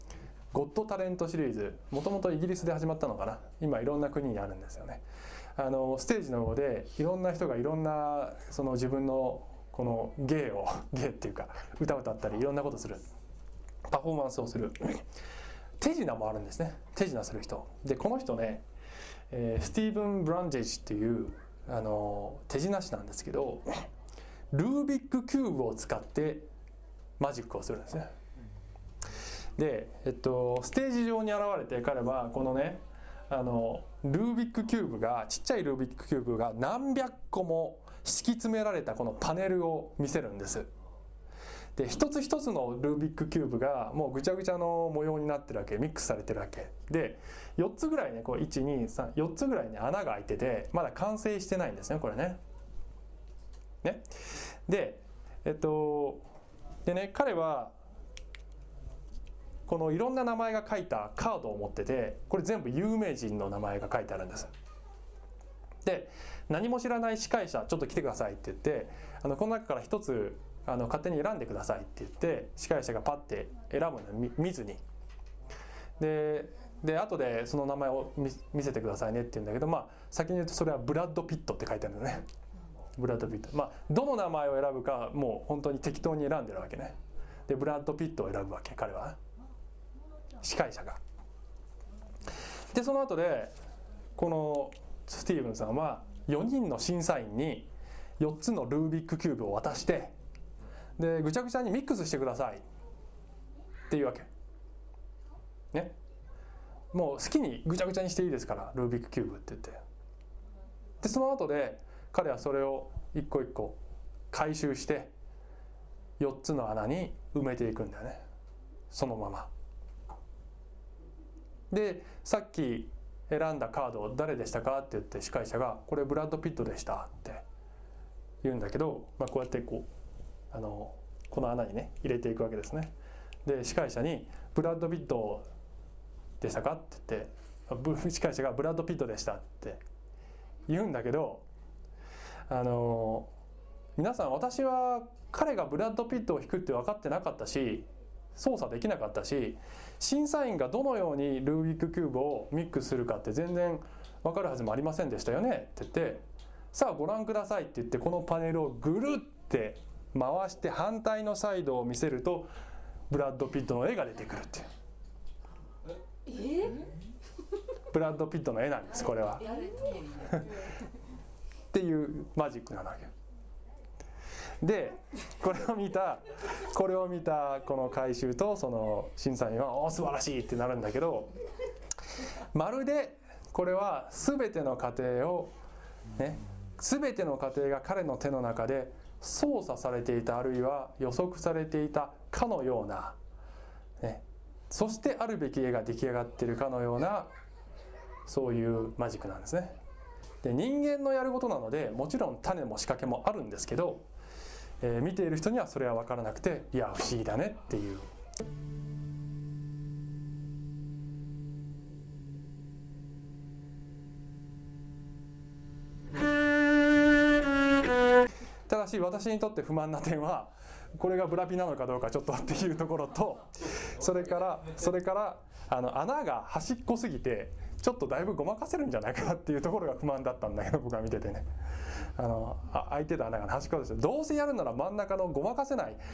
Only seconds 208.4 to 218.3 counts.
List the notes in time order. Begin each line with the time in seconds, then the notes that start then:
208.40 D3
216.20 D4
217.43 C#4
217.86 B3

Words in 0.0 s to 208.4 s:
ゴッドタレントシリーズもともとイギリスで始まったのかな。今いろんな国にあるんですよね。あのステージの上でいろんな人がいろんなその自分のこの芸を 芸っていうか歌を歌ったりいろんなことする。パフォーマンスをする。手品もあるんですね。手品する人。でこの人ね、えー、スティーブン・ブランジェジっていうあの手品師なんですけどルービックキューブを使ってマジックをするんですね。で、えっと、ステージ上に現れて彼はこのねあのルービックキューブがちっちゃいルービックキューブが何百個も敷き詰められたこのパネルを見せるんです。で一つ一つのルービックキューブがもうぐちゃぐちゃの模様になってるわけミックスされてるわけ。で 4つぐらいねこう1234つぐらいね穴が開いててまだ完成してないんですねこれね。ね。でえっとでね彼はこのいろんな名前が書いたカードを持っててこれ全部有名人の名前が書いてあるんです。で何も知らない司会者ちょっと来てくださいって言ってあのこの中から一つあの勝手に選んでくださいって言って司会者がパッて選ぶの見ずに。でで後でその名前を見せてくださいねって言うんだけどまあ先に言うとそれはブラッド・ピットって書いてあるんだね。ブラッド・ピット。まあどの名前を選ぶかもう本当に適当に選んでるわけね。でブラッド・ピットを選ぶわけ彼は。司会者が。でその後でこの スティーブンさんは4人の審査員に 4つのルービックキューブを渡して でぐちゃぐちゃにミックスしてくださいっていうわけ。ね。もう好きにぐちゃぐちゃにしていいですからルービックキューブって言って。でその後で彼はそれを一個一個回収して 4つの穴に埋めていくんだよね。そのまま。でさっき選んだカード誰でしたかって言って司会者が「これブラッド・ピットでした」って言うんだけど、まあ、こうやってこうあのこの穴にね入れていくわけですね。で司会者に「ブラッド・ピットでしたか?」って言って 司会者が「ブラッド・ピットでした」って言うんだけどあの皆さん私は彼がブラッド・ピットを引くって分かってなかったし操作できなかったし審査員がどのようにルービックキューブをミックスするかって全然分かるはずもありませんでしたよねって言ってさあご覧くださいって言ってこのパネルをぐるって回して反対のサイドを見せるとブラッド・ピットの絵が出てくるっていう。ブラッド・ピットの絵なんですこれは。っていうマジックなわけでこれを見たこれを見たこの回収とその審査員は「お素晴らしい!」ってなるんだけどまるでこれは全ての過程をね全ての過程が彼の手の中で操作されていたあるいは予測されていたかのような、ね、そしてあるべき絵が出来上がっているかのようなそういうマジックなんですね。で人間のやることなのでもちろん種も仕掛けもあるんですけど、えー、見ている人にはそれは分からなくていや不思議だねっていう。